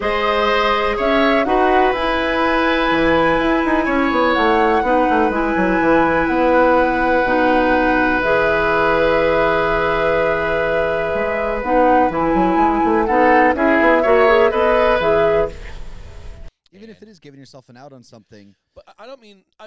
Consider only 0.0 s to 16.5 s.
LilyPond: <<
  \new Staff \with { instrumentName = "flute" } { \time 4/4 \tempo 4 = 124 dis''2 e''4 fis''4 | gis''1~ | gis''4 fis''2 gis''4~ | gis''4 fis''2.~ |
fis''4 e''2.~ | e''1 | fis''4 gis''2 fis''4 | e''2 dis''4 e''4 | }
  \new Staff \with { instrumentName = "oboe" } { \time 4/4 c''2 cis''4 b'4~ | b'1 | cis''2 b'2~ | b'1~ |
b'1~ | b'1~ | b'2. a'4 | gis'4 cis''4 b'2 | }
  \new Staff \with { instrumentName = "clarinet" } { \time 4/4 gis'2. fis'4 | e'1~ | e'2 dis'4 e'4~ | e'2. dis'4~ |
dis'4 gis'2.~ | gis'1 | dis'4 e'2 dis'4 | e'4 fis'8 gis'8 a'4 gis'4 | }
  \new Staff \with { instrumentName = "bassoon" } { \time 4/4 gis2 cis'4 dis'4 | e'2 e4 e'8 dis'8 | cis'8 b8 a4 b8 a8 gis8 fis8 | e4 b2 b,4~ |
b,4 e2.~ | e2. gis4 | b4 e8 fis8 gis8 a8 b4 | cis'8 b8 ais4 b4 e4 | }
>>